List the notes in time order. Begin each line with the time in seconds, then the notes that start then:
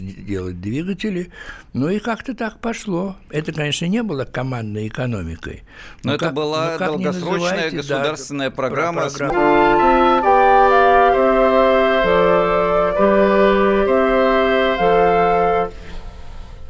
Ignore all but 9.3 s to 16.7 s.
9.30 D3 F4 F5 A5
9.78 C4 E5
10.21 B3 G4 D5 G5
10.70 F5
11.12 C4 C5 E5
12.02 F3 A4 D5
12.94 G3 G4 B4
13.85 C4 C5 E5
14.76 F3 A4 F5